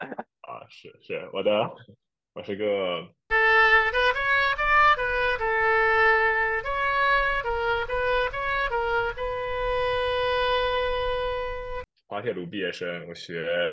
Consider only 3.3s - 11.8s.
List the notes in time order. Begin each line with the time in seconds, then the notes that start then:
3.30 A4
3.92 B4
4.14 C#5
4.57 D5
4.97 B4
5.39 A4
6.64 C#5
7.44 A#4
7.88 B4
8.32 C#5
8.70 A#4
9.17 B4